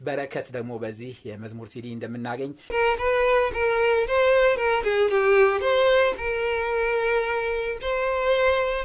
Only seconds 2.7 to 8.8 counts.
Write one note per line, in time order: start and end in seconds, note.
2.70 2.97 A#4
2.98 3.51 B4
3.53 4.06 A#4
4.07 4.56 C5
4.56 4.83 A#4
4.84 5.10 G#4
5.10 5.60 G4
5.60 6.14 C5
6.17 7.78 A#4
7.81 8.85 C5